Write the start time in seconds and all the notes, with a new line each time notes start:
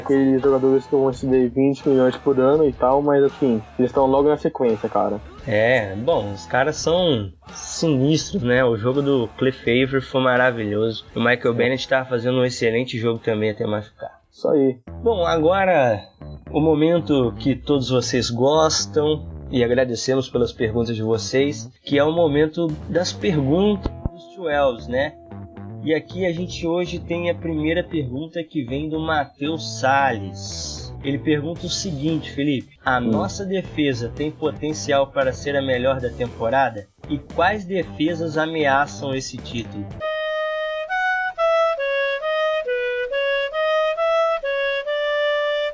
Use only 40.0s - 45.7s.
40.00 D#5
40.88 F#5
41.37 E5
41.77 C#5
42.20 D#5
42.65 B4
43.10 C#5
43.51 D#5
43.96 E5
44.42 C#5
44.85 D5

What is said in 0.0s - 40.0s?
Aqueles jogadores que vão receber 20 milhões por ano e tal, mas assim, eles estão logo na sequência, cara. É, bom, os caras são sinistros, né? O jogo do Cliff Favor foi maravilhoso. O Michael Bennett estava fazendo um excelente jogo também até machucar. Isso aí. Bom, agora o momento que todos vocês gostam e agradecemos pelas perguntas de vocês, que é o momento das perguntas dos 12, né? E aqui a gente hoje tem a primeira pergunta que vem do Matheus Sales. Ele pergunta o seguinte, Felipe: A hum. nossa defesa tem potencial para ser a melhor da temporada? E quais defesas ameaçam esse título?